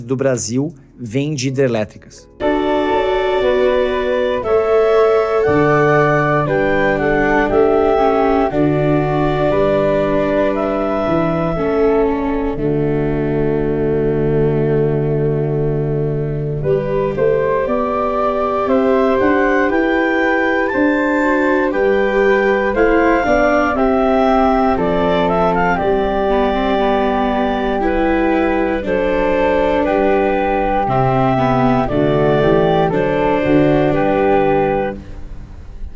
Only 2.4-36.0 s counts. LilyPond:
<<
  \new Staff \with { instrumentName = "clarinet" } { \time 4/4 \tempo 4 = 59 d''2 e''4 fis''4 | g''8 fis''8 e''4 d''2 | e''4. d''2~ d''8~ | d''1 |
e''8 fis''8 g''4 a''4 g''4 | f''4 e''4 d''8 e''16 f''16 d''4~ | d''4 b'4 c''4 b'4 | e''4 d''4 c''4 b'4 | }
  \new Staff \with { instrumentName = "flute" } { \time 4/4 a'4 b'4 cis''4 d''4 | b'8 a'8 g'4 fis'4 b'4~ | b'4 a'4 fis'2~ | fis'2 b'8 c''8 d''4 |
c''4 b'4 c''4 b'4 | c''8 d''8 g'4 a'4 g'4~ | g'2 a'4 g'4~ | g'4 fis'8 g'8 a'8 fis'8 g'4 | }
  \new Staff \with { instrumentName = "viola" } { \time 4/4 fis'2 a'2 | d'4. cis'8 d'2~ | d'4 cis'4 a2~ | a2 g'2~ |
g'2~ g'8 fis'8 g'4 | e'8 d'8 c'2~ c'8 b16 c'16 | b4 e'4 d'2 | c'8 b8 a4 d'2 | }
  \new Staff \with { instrumentName = "tuba" } { \time 4/4 d'8 cis'8 b4 a4 d4 | g4 a4 d4 g4~ | g8 e8 a4 d2~ | d2 g8 a8 b4 |
c'8 d'8 e'4 d'4 g4 | a8 b8 c'4 f4 g4~ | g2 fis4 g4 | c4 d8 e8 fis8 d8 g4 | }
>>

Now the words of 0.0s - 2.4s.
do Brasil vem de hidrelétricas.